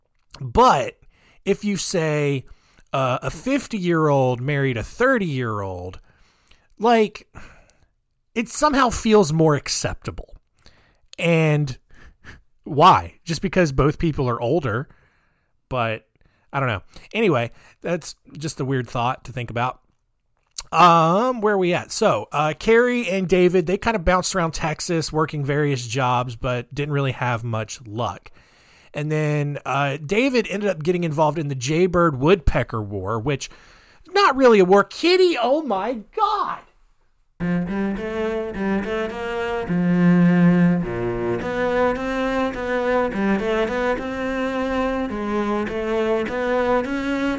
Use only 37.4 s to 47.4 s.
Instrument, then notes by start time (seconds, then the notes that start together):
cello
37.40 F3
37.67 G3
37.97 A3
38.55 G3
38.84 A3
39.10 A#3
39.68 F3
40.83 A#2
41.41 B3
41.96 C4
42.54 B3
43.13 G3
43.39 A3
43.68 B3
43.98 C4
45.09 G#3
45.69 A3
46.29 B3
46.84 C#4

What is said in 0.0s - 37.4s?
But if you say uh, a 50 year old married a 30 year old, like, it somehow feels more acceptable. And why? Just because both people are older, but I don't know. Anyway, that's just a weird thought to think about. Um, where are we at? So, uh, Carrie and David, they kind of bounced around Texas working various jobs, but didn't really have much luck. And then uh, David ended up getting involved in the Jaybird Woodpecker War, which not really a war. Kitty, oh my God.